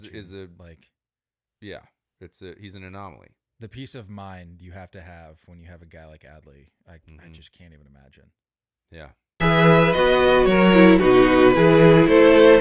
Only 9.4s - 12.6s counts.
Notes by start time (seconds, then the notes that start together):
9.40 E3 G#4 B4 E5
9.92 B3 F#4 D#5
10.44 F#3 A#4 C#5
10.74 E4
10.98 B2 D#4 F#4 B4
11.54 E3 E4 G#4
12.07 A3 A4 C5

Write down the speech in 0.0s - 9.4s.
catching. is a- like Yeah, it's a he's an anomaly. the peace of mind you have to have when you have a guy like Adley. I I Mhm. just can't even imagine. Yeah,